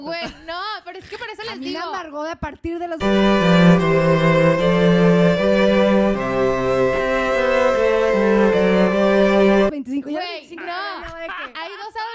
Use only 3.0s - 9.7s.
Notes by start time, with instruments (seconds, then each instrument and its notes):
3.00 cello G3, viola G4, violin B4 D5
3.40 cello F3
3.78 cello E3, violin C5
4.58 cello F3, viola A4, violin D5
5.36 cello G3, viola G4, violin B4
6.13 cello C3, violin C5 E5
6.99 cello C4
7.34 cello B3
7.75 cello A3, viola A4
8.13 cello G3
8.52 cello F#3, violin D5
8.91 cello G3, viola G4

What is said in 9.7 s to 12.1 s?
25. Güey, no. Hay dos